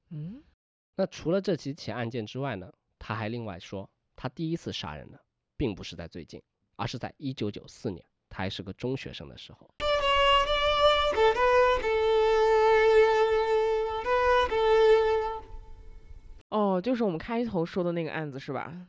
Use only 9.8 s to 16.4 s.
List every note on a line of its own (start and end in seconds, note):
9.80 10.01 D5
10.01 10.46 C#5
10.46 11.13 D5
11.15 11.35 A4
11.35 11.79 B4
11.82 14.04 A4
14.04 14.49 B4
14.49 15.39 A4